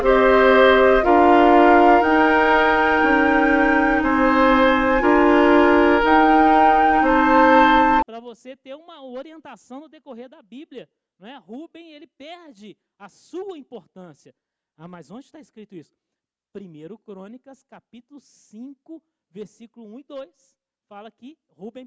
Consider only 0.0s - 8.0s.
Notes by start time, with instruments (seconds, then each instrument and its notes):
0.00 bassoon C4, clarinet G4, oboe C5, flute D#5
1.02 bassoon D4, clarinet F4, oboe A#4, flute F5
2.01 bassoon D#4, clarinet D#4, flute G5
3.02 bassoon C#4
4.02 bassoon C4, oboe C5, flute G#5
4.99 bassoon D4, clarinet F4, oboe A#4
6.03 clarinet D#4, bassoon D#4, flute G5
7.01 bassoon C4, oboe C5, flute A5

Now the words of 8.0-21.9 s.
para você ter uma orientação no decorrer da Bíblia. Não é? Rubem, ele perde a sua importância. Ah, mas onde está escrito isso? 1 Crônicas, capítulo 5, versículo 1 e 2. Fala que Rubem